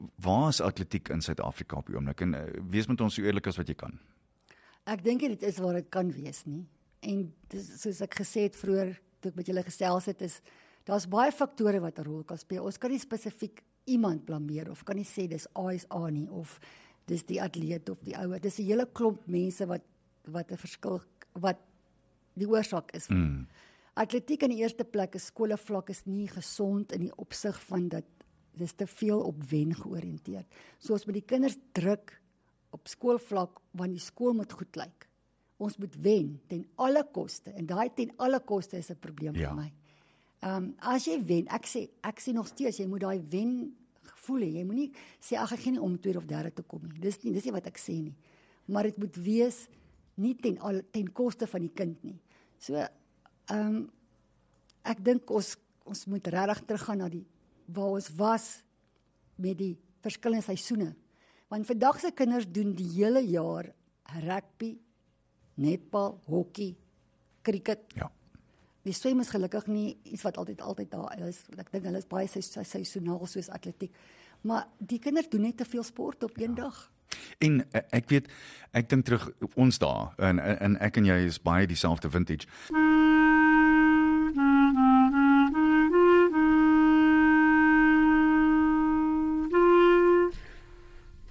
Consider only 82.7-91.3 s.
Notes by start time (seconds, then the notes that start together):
82.70 D#4
84.33 C#4
84.72 C4
85.09 C#4
85.50 D#4
85.89 F4
86.29 D#4
89.50 F4